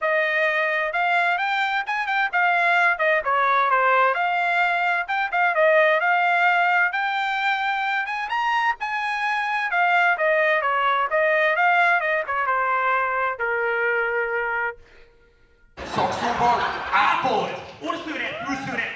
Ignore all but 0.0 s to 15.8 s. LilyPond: \new Staff \with { instrumentName = "trumpet" } { \time 4/4 \tempo 4 = 130 dis''2 f''4 g''4 | gis''8 g''8 f''4. dis''8 cis''4 | c''4 f''2 g''8 f''8 | dis''4 f''2 g''4~ |
g''4. gis''8 ais''4 gis''4~ | gis''4 f''4 dis''4 cis''4 | dis''4 f''4 dis''8 cis''8 c''4~ | c''4 ais'2. | }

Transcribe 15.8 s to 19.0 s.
Szakszóval ápolt! Orszőre, külszőre